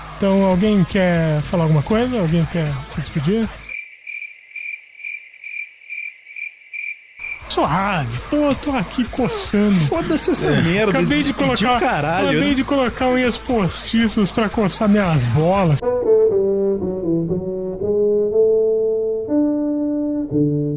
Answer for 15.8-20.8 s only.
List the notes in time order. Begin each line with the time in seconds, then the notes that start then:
15.82 B3
16.04 A3
16.30 G3
16.80 F#3
17.02 E3
17.28 F#3
17.82 G#3
18.31 A3
19.28 D4
20.31 D3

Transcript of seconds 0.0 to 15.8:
Então, alguém quer falar alguma coisa? Alguém quer se despedir? Suave, tô, tô aqui coçando. Foda-se essa merda. Acabei de colocar, caralho. acabei né? de colocar unhas postiças pra coçar minhas bolas.